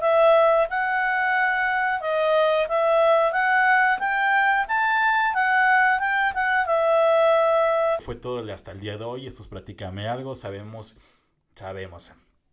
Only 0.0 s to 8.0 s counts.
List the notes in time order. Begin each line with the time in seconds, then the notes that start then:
0.00 E5
0.69 F#5
2.00 D#5
2.68 E5
3.32 F#5
3.98 G5
4.68 A5
5.34 F#5
5.99 G5
6.34 F#5
6.65 E5